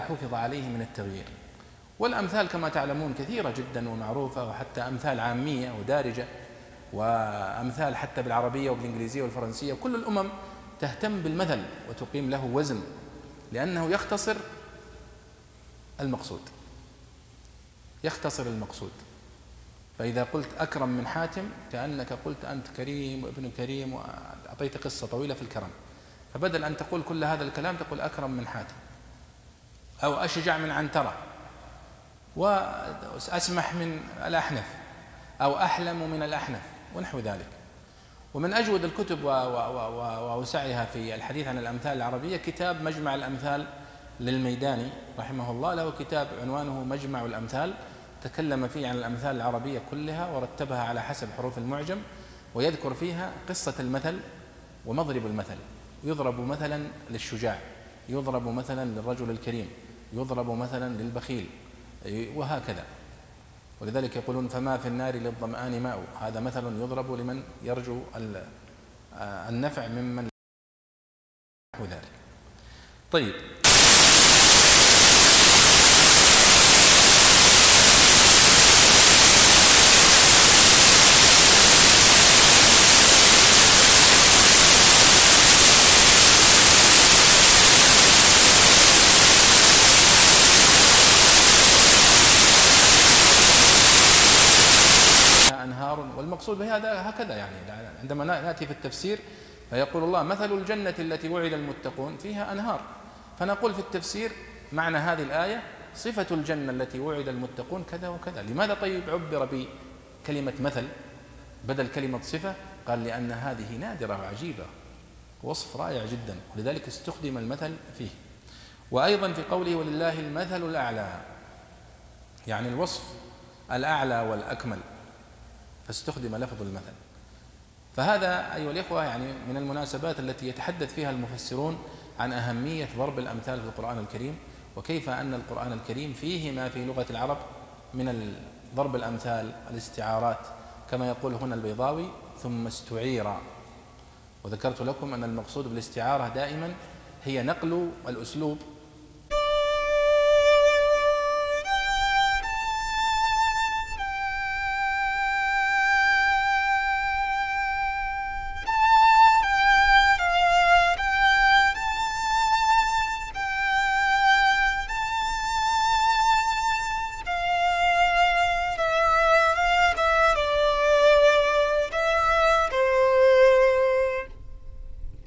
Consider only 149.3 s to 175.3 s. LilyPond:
\new Staff \with { instrumentName = "violin" } { \time 4/4 \tempo 4 = 77 d''2. g''4 | a''2 g''2~ | g''1 | a''4 g''4 f''4 g''4 |
a''2 g''2 | a''2. f''4~ | f''4 e''4 f''8 e''8 d''4~ | d''4 e''4 c''2 | }